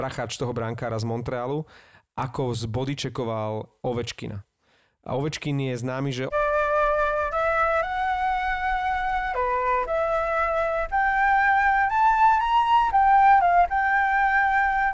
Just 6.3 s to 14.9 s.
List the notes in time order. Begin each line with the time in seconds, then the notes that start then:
6.31 D5
7.31 E5
7.82 F#5
9.34 B4
9.86 E5
10.90 G5
11.89 A5
12.39 A#5
12.92 G5
13.40 F5
13.69 G5